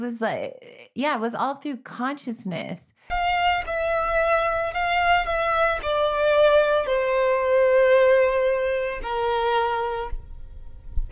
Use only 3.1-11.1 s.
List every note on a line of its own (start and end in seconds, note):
3.10 3.64 F5
3.66 4.73 E5
4.74 5.25 F5
5.25 5.79 E5
5.82 6.85 D5
6.85 9.00 C5
9.02 10.09 A#4